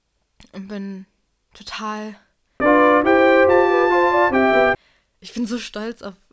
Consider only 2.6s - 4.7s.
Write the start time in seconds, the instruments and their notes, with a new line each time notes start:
2.60 tuba D4, trombone F4, horn B4, trumpet D5
3.03 tuba E4, trombone G4, horn C5, trumpet G5
3.47 tuba F4, trumpet A5
3.70 horn B4
3.89 trombone F4, horn C5
4.10 horn D5
4.29 tuba C4, trombone G4, horn E5, trumpet G5
4.53 tuba B3